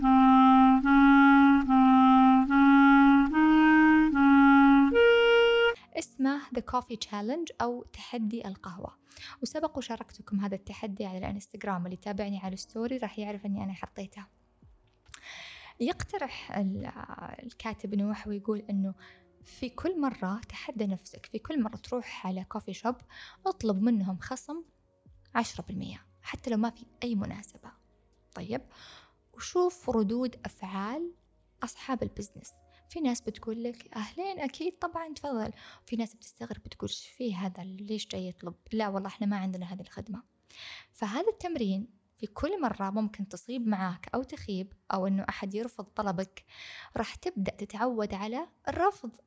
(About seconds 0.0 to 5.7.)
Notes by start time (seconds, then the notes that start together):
0.00 C4
0.81 C#4
1.65 C4
2.46 C#4
3.30 D#4
4.11 C#4
4.91 A#4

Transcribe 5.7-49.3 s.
اسمه The Coffee Challenge أو تحدي القهوة. وسبق وشاركتكم هذا التحدي على الانستغرام اللي تابعني على ال story راح يعرف أني أنا حطيته. يقترح الكاتب نوح ويقول أنه في كل مرة تحدى نفسك في كل مرة تروح على coffee shop اطلب منهم خصم عشرة بالمية حتى لو ما في أي مناسبة. طيب وشوف ردود أفعال أصحاب البزنس. في ناس بتقول لك أهلين أكيد طبعا تفضل. في ناس بتستغرب بتقول في هذا؟ ليش جاي يطلب؟ لا والله إحنا ما عندنا هذه الخدمة. فهذا التمرين في كل مرة ممكن تصيب معاك أو تخيب أو إنه أحد يرفض طلبك راح تبدأ تتعود على الرفض